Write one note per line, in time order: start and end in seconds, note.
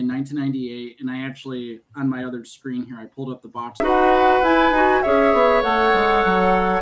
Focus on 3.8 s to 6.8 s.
3.80 4.40 D#4
3.80 4.42 F#4
3.80 5.02 B4
3.80 4.44 F#5
4.41 4.70 E4
4.41 4.74 E4
4.41 5.02 G#5
4.70 5.00 D#4
4.70 5.04 F#4
5.02 5.33 C#4
5.02 5.62 G#4
5.02 6.81 C#5
5.02 5.61 E5
5.33 5.63 B3
5.62 5.93 A3
5.62 6.81 A4
5.62 6.81 F#5
5.93 6.23 G#3
6.24 6.81 F#3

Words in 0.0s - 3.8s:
in 1998. And I actually, on my other screen here, I pulled up the box